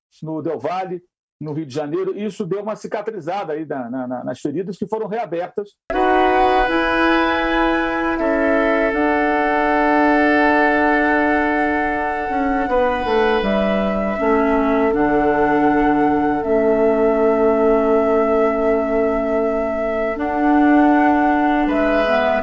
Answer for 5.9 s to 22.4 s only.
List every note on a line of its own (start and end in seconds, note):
5.90 6.68 D#4
5.90 6.65 F#4
5.90 8.18 B4
5.90 6.68 F#5
6.68 8.92 E4
6.68 8.18 E4
6.68 8.16 G#5
8.16 8.93 C#4
8.16 12.69 A4
8.16 8.91 E5
8.92 14.17 D4
8.92 12.28 D4
8.92 13.43 F#5
12.28 12.66 C#4
12.67 13.04 B3
12.67 14.18 B4
13.04 13.41 A3
13.41 14.16 G3
13.41 14.93 E5
14.17 14.93 A3
14.17 14.91 C#4
14.17 21.67 A4
14.91 16.43 D3
14.91 16.41 D4
14.91 16.43 F#5
16.41 20.16 A3
16.41 20.16 C#4
16.41 20.18 E5
20.16 22.03 D4
20.16 21.66 D4
20.16 21.68 F#5
21.66 22.41 G#3
21.66 22.42 B4
21.66 22.42 E5
22.06 22.42 B3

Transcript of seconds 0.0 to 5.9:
no Del Valle, no Rio de Janeiro. Isso deu uma cicatrizada aí na, na, nas feridas que foram reabertas